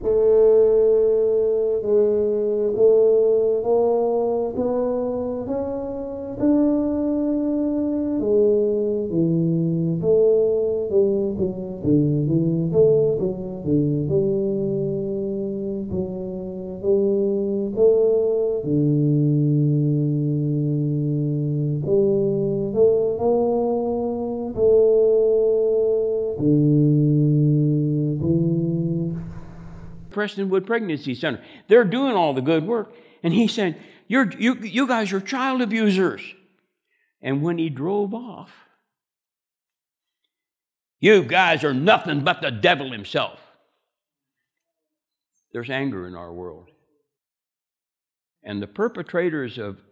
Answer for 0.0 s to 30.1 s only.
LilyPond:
\new Staff \with { instrumentName = "tuba" } { \time 4/4 \tempo 4 = 66 a2 gis4 a4 | ais4 b4 cis'4 d'4~ | d'4 gis4 e4 a4 | g8 fis8 d8 e8 a8 fis8 d8 g8~ |
g4. fis4 g4 a8~ | a8 d2.~ d8 | g4 a8 ais4. a4~ | a4 d2 e4 | }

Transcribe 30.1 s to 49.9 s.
Prestonwood Pregnancy Center. They're doing all the good work. And he said, You're, you, you guys are child abusers. And when he drove off, you guys are nothing but the devil himself. There's anger in our world. And the perpetrators of